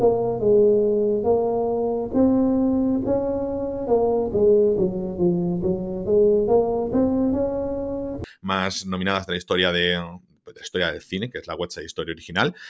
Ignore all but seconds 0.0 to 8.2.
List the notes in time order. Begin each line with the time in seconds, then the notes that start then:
0.00 A#3
0.39 G#3
1.23 A#3
2.13 C4
3.05 C#4
3.87 A#3
4.32 G#3
4.77 F#3
5.18 F3
5.62 F#3
6.06 G#3
6.47 A#3
6.92 C4
7.32 C#4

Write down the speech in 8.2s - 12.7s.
más nominadas de la historia de, de la historia del cine, que es la West Side Story original.